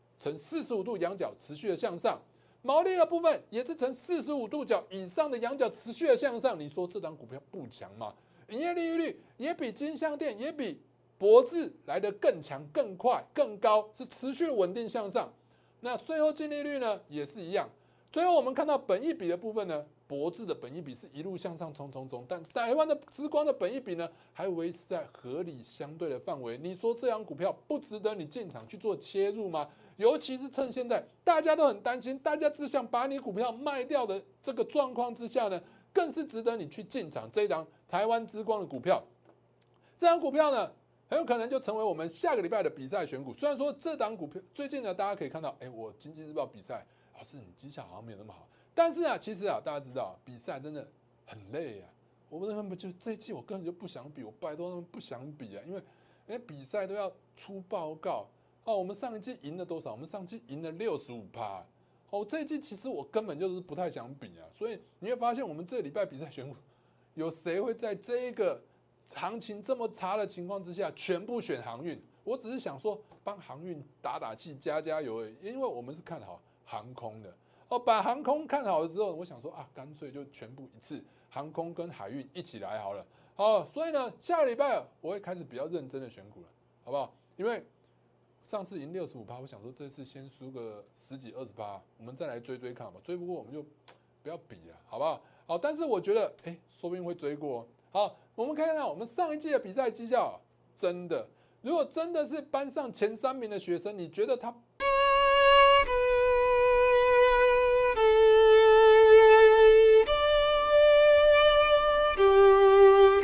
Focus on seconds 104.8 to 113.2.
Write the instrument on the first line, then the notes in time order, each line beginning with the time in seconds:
violin
104.80 C#5
105.86 B4
107.95 A4
110.06 D5
112.16 G4